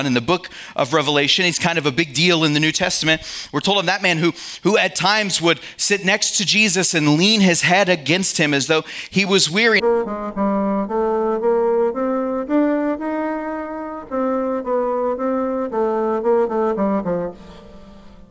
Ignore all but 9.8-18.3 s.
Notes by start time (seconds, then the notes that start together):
9.80 A#3
10.04 G#3
10.35 G3
10.87 A3
11.40 A#3
11.93 C4
12.47 D4
12.98 D#4
14.10 C4
14.63 B3
15.17 C4
15.71 A3
16.22 A#3
16.48 A3
16.76 G3
17.03 F3